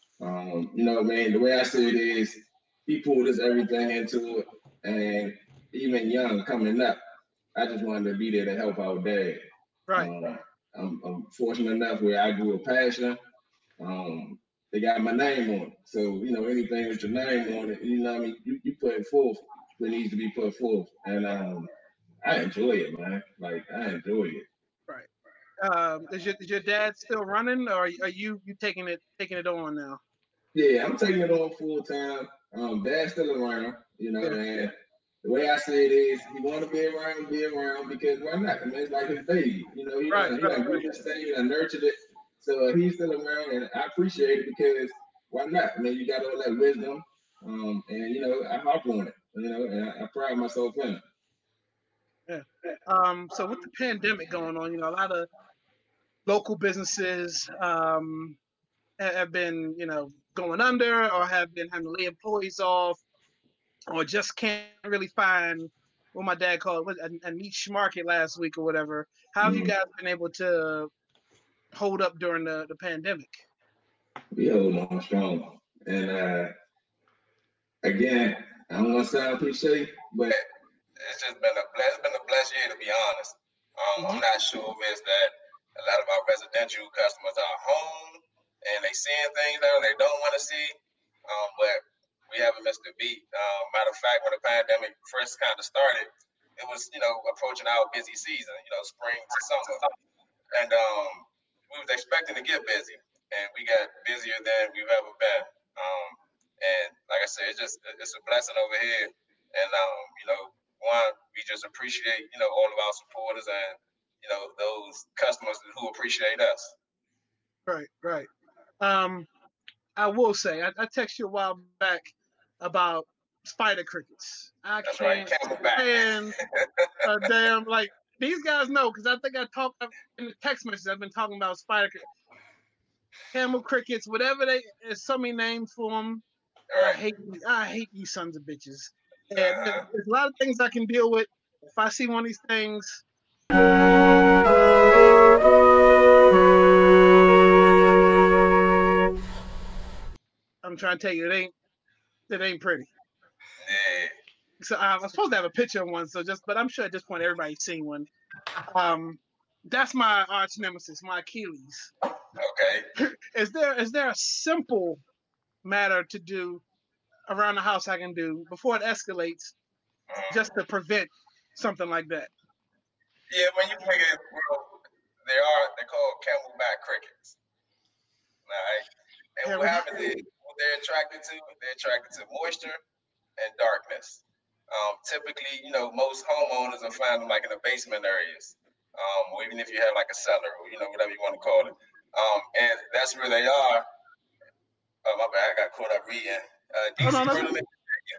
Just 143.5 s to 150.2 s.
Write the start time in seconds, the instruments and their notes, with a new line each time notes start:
143.50 bassoon F#3, viola C#4, flute A#4, trumpet F#5
144.44 bassoon G#3, viola G#4, flute B4, trumpet E5
144.91 bassoon A#3, flute C#5
145.37 bassoon B3, viola F#4, flute D#5, trumpet D#5
145.88 flute B4
146.30 bassoon F#3, trumpet C#5
147.26 flute A#4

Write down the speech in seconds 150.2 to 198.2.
I'm trying to tell you, it ain't it ain't pretty. Yeah. So uh, I'm supposed to have a picture of one. So just, but I'm sure at this point everybody's seen one. Um, that's my arch nemesis, my Achilles. Okay. is there is there a simple matter to do around the house I can do before it escalates, just to prevent something like that? Yeah, when you it, well, they are they're called camelback crickets. All right. And what happens is what they're attracted to, they're attracted to moisture and darkness. Um, typically, you know, most homeowners are finding like in the basement areas, um, or even if you have like a cellar, or you know, whatever you want to call it. Um, and that's where they are. Oh my bad, I got caught up reading. Uh, DC, no, no, no. Maryland,